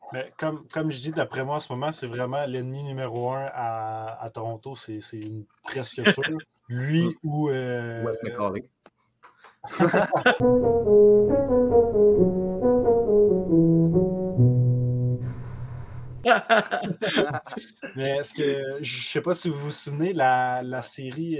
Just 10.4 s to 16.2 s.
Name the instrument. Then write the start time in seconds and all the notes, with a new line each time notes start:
tuba
10.40 B3
10.63 A#3
10.84 G#3
11.29 C#4
11.48 B3
11.71 A#3
11.92 G#3
12.17 F#3
12.61 B3
12.84 A#3
13.06 G#3
13.28 F#3
13.48 E3
13.93 F#3
14.37 B2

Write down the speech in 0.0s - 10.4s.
Mais comme, comme je dis, d'après moi, en ce moment, c'est vraiment l'ennemi numéro un à, à Toronto. C'est c'est une- presque sûr. Lui ou. euh, Wes McCauley.